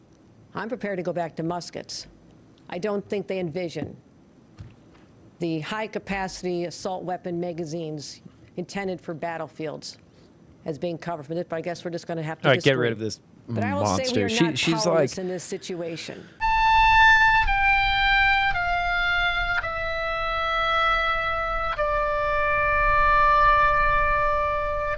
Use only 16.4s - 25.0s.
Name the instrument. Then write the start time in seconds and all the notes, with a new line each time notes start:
oboe
16.40 A5
17.47 G5
18.54 F5
19.61 E5
21.76 D5